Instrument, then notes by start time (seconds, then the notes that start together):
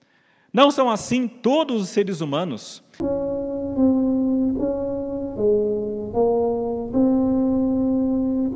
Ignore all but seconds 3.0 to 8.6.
tuba
3.00 C#4
3.76 C4
4.58 C#4
5.36 G#3
6.13 A#3
6.93 C4